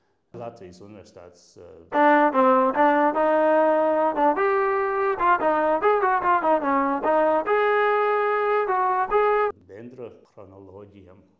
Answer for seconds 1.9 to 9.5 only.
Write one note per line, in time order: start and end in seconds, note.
1.93 2.33 D4
2.33 2.74 C4
2.74 3.14 D4
3.14 4.15 D#4
4.15 4.36 D4
4.36 5.18 G4
5.19 5.39 F4
5.40 5.81 D#4
5.81 6.01 G#4
6.01 6.22 F#4
6.22 6.42 F4
6.42 6.61 D#4
6.61 7.02 C#4
7.04 7.45 D#4
7.46 8.67 G#4
8.67 9.08 F#4
9.10 9.51 G#4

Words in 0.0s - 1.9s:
Latvijas Universitātes eh,